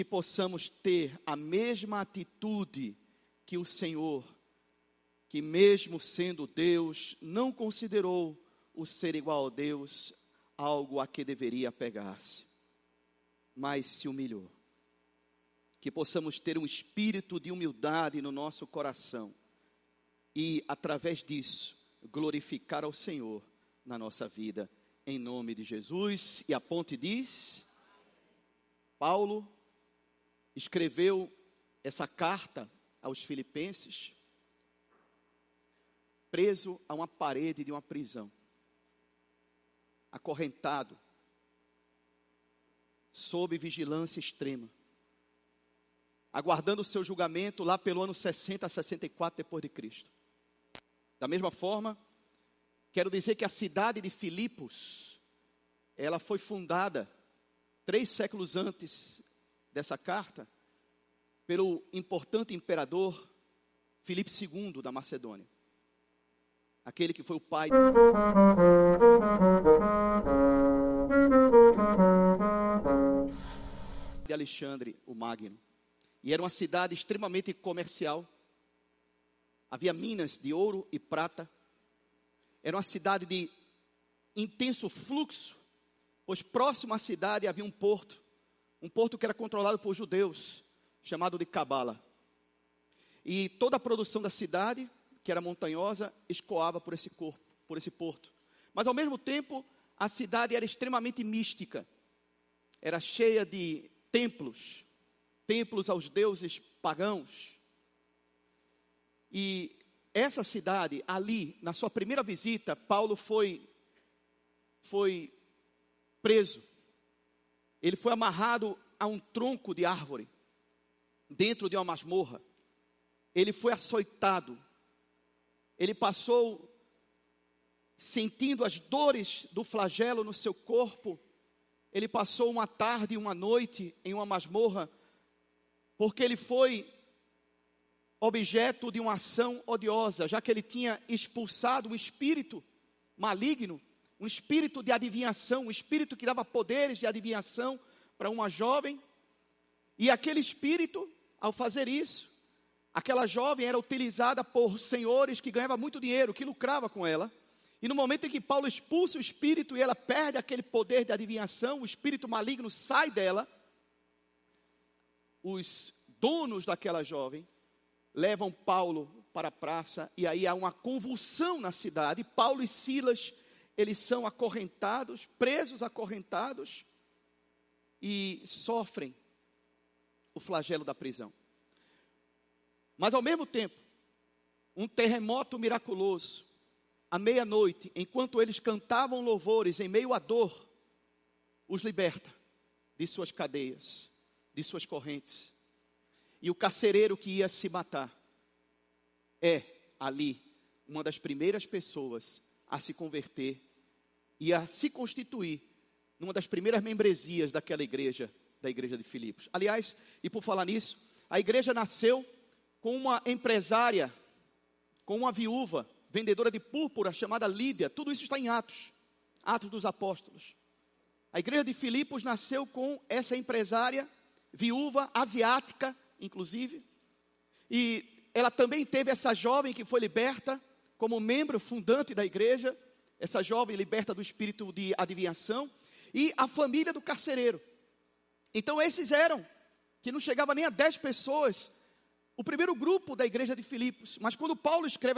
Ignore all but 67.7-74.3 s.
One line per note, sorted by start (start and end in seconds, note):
67.70 67.91 C4
67.94 68.12 A#3
68.12 68.33 G#3
68.33 68.54 G3
68.55 68.98 F3
68.99 69.19 A#3
69.19 69.38 G#3
69.38 69.60 F#3
69.64 69.78 D#3
69.78 70.21 G#3
70.24 71.08 C#3
71.08 71.29 C#4
71.29 71.50 C4
71.50 71.72 A#3
71.76 71.96 G#3
71.96 72.37 F#3
72.37 72.80 G#3
72.83 73.26 C#3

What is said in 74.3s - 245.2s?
de Alexandre o Magno. E era uma cidade extremamente comercial. Havia minas de ouro e prata, era uma cidade de intenso fluxo, pois próximo à cidade havia um porto, um porto que era controlado por judeus, chamado de Cabala. E toda a produção da cidade, que era montanhosa, escoava por esse corpo, por esse porto. Mas ao mesmo tempo, a cidade era extremamente mística. Era cheia de templos, templos aos deuses pagãos. E essa cidade, ali, na sua primeira visita, Paulo foi, foi preso. Ele foi amarrado a um tronco de árvore, dentro de uma masmorra. Ele foi açoitado. Ele passou sentindo as dores do flagelo no seu corpo. Ele passou uma tarde e uma noite em uma masmorra, porque ele foi objeto de uma ação odiosa, já que ele tinha expulsado um espírito maligno, um espírito de adivinhação, um espírito que dava poderes de adivinhação para uma jovem. E aquele espírito, ao fazer isso, aquela jovem era utilizada por senhores que ganhavam muito dinheiro, que lucrava com ela. E no momento em que Paulo expulsa o espírito e ela perde aquele poder de adivinhação, o espírito maligno sai dela, os donos daquela jovem levam Paulo para a praça e aí há uma convulsão na cidade. Paulo e Silas, eles são acorrentados, presos acorrentados e sofrem o flagelo da prisão. Mas ao mesmo tempo, um terremoto miraculoso, à meia-noite, enquanto eles cantavam louvores em meio à dor, os liberta de suas cadeias, de suas correntes e o carcereiro que ia se matar é ali uma das primeiras pessoas a se converter e a se constituir numa das primeiras membresias daquela igreja, da igreja de Filipos. Aliás, e por falar nisso, a igreja nasceu com uma empresária, com uma viúva, vendedora de púrpura chamada Lídia. Tudo isso está em Atos, Atos dos Apóstolos. A igreja de Filipos nasceu com essa empresária, viúva, asiática, inclusive, e ela também teve essa jovem que foi liberta como membro fundante da igreja, essa jovem liberta do espírito de adivinhação, e a família do carcereiro. Então esses eram, que não chegava nem a 10 pessoas, o primeiro grupo da igreja de Filipos. Mas quando Paulo escreve